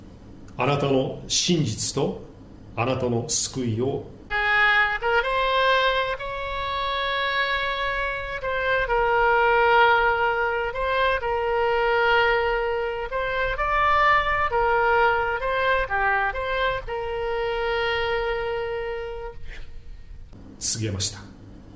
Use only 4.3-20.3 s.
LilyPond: \new Staff \with { instrumentName = "oboe" } { \time 4/4 \tempo 4 = 128 gis'4. ais'8 c''2 | cis''1~ | cis''8. c''4 ais'2~ ais'16~ | ais'4.~ ais'16 c''4 ais'4~ ais'16~ |
ais'2~ ais'8. c''4 d''16~ | d''4.~ d''16 ais'2 c''16~ | c''8. g'4 c''4 ais'4~ ais'16~ | ais'1 | }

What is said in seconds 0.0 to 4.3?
あなたの真実とあなたの救いを